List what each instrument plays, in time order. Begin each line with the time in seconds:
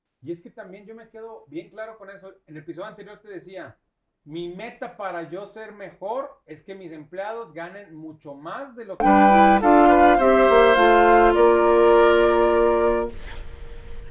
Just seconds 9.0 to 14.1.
9.00 bassoon G3, clarinet D4, oboe B4, flute G5
9.29 clarinet E4
9.61 bassoon D4, clarinet F4, oboe A4, flute F5
9.88 oboe B4
10.17 bassoon C4, clarinet G4, oboe C5, flute E5
10.49 bassoon A#3
10.74 bassoon A3, clarinet F4, flute F5
11.33 bassoon A#3, oboe A#4, flute D5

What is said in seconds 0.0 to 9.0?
Y es que también yo me quedo bien claro con eso. En el episodio anterior te decía, mi meta para yo ser mejor es que mis empleados ganen mucho más de lo